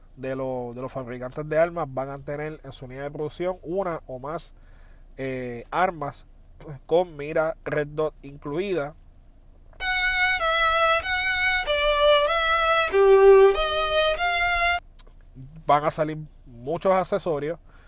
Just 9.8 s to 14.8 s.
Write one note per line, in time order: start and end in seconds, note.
9.80 10.39 F#5
10.39 11.02 E5
11.02 11.65 F#5
11.66 12.27 D5
12.27 12.89 E5
12.92 13.54 G4
13.54 14.17 D#5
14.17 14.79 F5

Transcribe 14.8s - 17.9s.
Van a salir muchos accesorios.